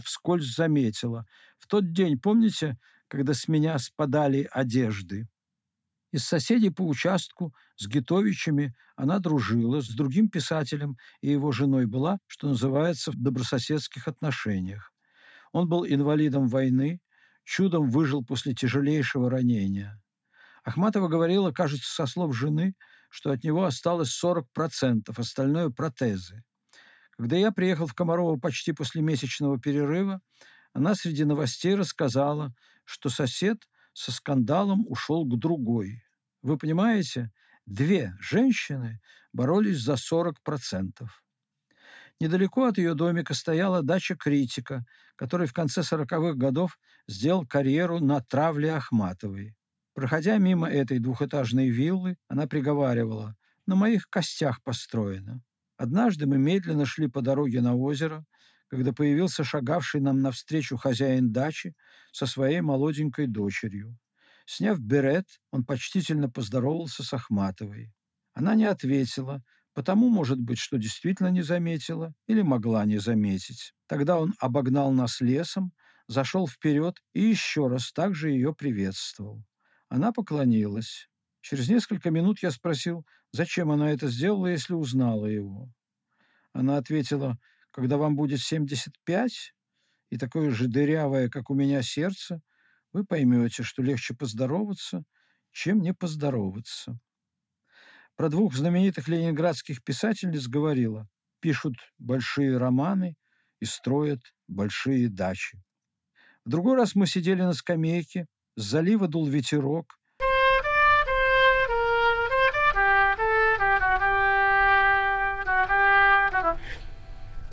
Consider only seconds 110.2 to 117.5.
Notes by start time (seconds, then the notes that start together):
110.20 C5
110.63 D5
111.06 C5
111.68 A#4
112.30 C5
112.52 D5
112.73 G4
113.18 A4
113.59 G4
113.80 F#4
113.99 G4
115.45 F#4
115.68 G4
116.32 F#4
116.42 E4